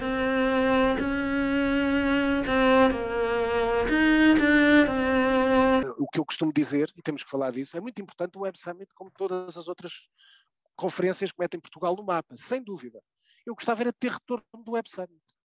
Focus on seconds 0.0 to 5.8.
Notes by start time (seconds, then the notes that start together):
0.00 C4
0.99 C#4
2.46 C4
2.90 A#3
3.88 D#4
4.39 D4
4.86 C4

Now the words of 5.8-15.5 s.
o que eu costumo dizer, e temos que falar disso, é muito importante o Web Summit, como todas as outras conferências que metem Portugal no mapa, sem dúvida. Eu gostava era de ter retorno do Web Summit.